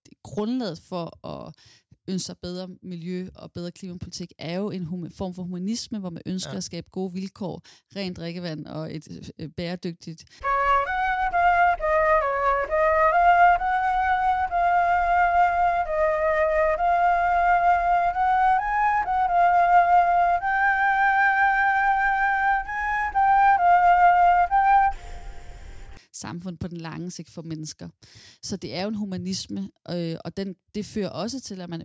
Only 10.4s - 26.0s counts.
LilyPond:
\new Staff \with { instrumentName = "flute" } { \time 4/4 \tempo 4 = 132 cis''4 fis''4 f''4 dis''4 | cis''4 dis''4 f''4 fis''4~ | fis''4 f''2. | dis''2 f''2~ |
f''4 fis''4 gis''4 fis''8 f''8~ | f''2 g''2~ | g''2. gis''4 | g''4 f''2 g''4 | }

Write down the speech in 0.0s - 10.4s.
grundlaget for at ønske sig bedre miljø og bedre klimapolitik, er jo en hum- form for humanisme, hvor man ønsker Ja. ja. at skabe gode vilkår, rent drikkevand og et øh, bæredygtigt